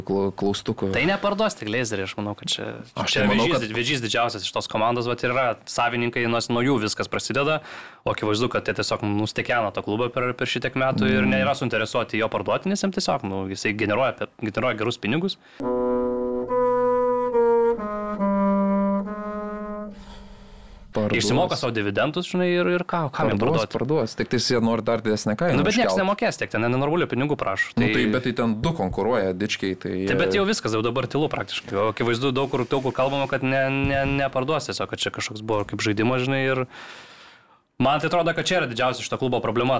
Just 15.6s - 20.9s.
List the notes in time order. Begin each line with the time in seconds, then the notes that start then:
15.60 B2
16.47 B3
17.31 A#3
17.77 G#3
18.18 G3
19.04 G#3